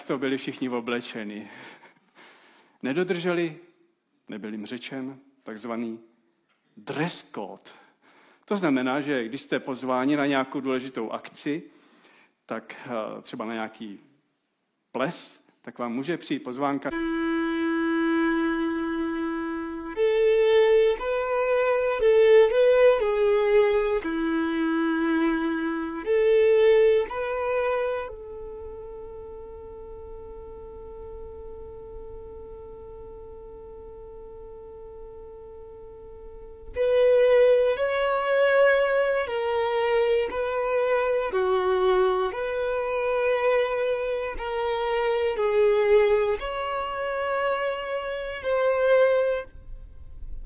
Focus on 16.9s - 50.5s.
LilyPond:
\new Staff \with { instrumentName = "violin" } { \time 4/4 \tempo 4 = 59 e'2. a'4 | b'4 a'8 b'8 gis'4 e'4~ | e'4 a'4 b'4 a'4~ | a'1~ |
a'2.~ a'8 b'8~ | b'8 cis''4. ais'4 b'4 | fis'4 b'2 ais'4 | gis'4 cis''2 c''4 | }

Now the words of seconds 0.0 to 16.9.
to byli všichni oblečeni. Nedodrželi, nebyl jim řečen, takzvaný dress code. To znamená, že když jste pozváni na nějakou důležitou akci, tak eh, třeba na nějaký ples, tak vám může přijít pozvánka